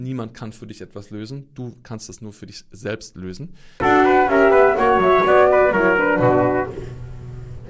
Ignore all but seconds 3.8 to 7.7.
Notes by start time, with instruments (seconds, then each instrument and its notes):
3.80 double bass D4, horn F#4, trumpet A4, flute F#5
4.05 trumpet B4
4.27 double bass C#4, horn G4, trumpet A#4, flute E5
4.50 double bass B3, trumpet B4
4.76 double bass A#3, horn F#4, trumpet C#5, flute F#5
4.97 double bass F#3, flute E5
5.25 double bass B3, flute D5
5.50 trumpet B4
5.71 double bass F#3, horn E4, trumpet A#4, flute C#5
5.97 horn D4, flute B4
6.19 double bass B2, trumpet F#4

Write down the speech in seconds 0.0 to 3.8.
Niemand kann für dich etwas lösen. Du kannst das nur für dich selbst lösen.